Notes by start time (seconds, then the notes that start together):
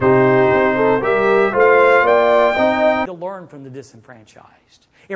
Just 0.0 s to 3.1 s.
0.00 C3 D#4 G4 C5
0.53 C4
0.76 A4
0.99 G3 G4 A#4 E5
1.52 A3 F4 C5
1.58 F5
2.02 A#3 D5 G5
2.54 C4 D#4 D#5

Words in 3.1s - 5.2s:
to learn from the disenfranchised. It